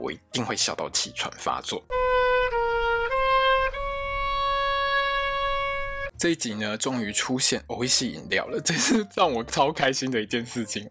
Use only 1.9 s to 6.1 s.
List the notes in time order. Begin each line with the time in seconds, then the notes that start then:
1.90 B4
2.51 A#4
3.09 C5
3.72 C#5